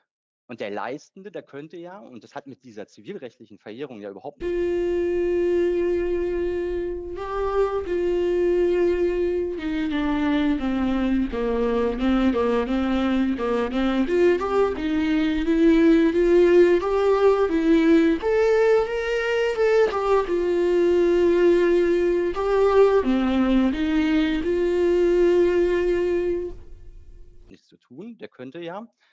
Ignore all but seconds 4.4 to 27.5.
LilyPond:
\new Staff \with { instrumentName = "viola" } { \time 4/4 \tempo 4 = 87 f'1 | g'4 f'2~ f'8 dis'8 | d'4 c'4 ais4 c'8 ais8 | c'4 ais8 c'8 f'8 g'8 dis'4 |
e'4 f'4 g'4 e'4 | a'4 ais'4 a'8 g'8 f'4~ | f'2 g'4 c'4 | dis'4 f'2. | }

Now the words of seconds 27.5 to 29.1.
nichts zu tun, der könnte ja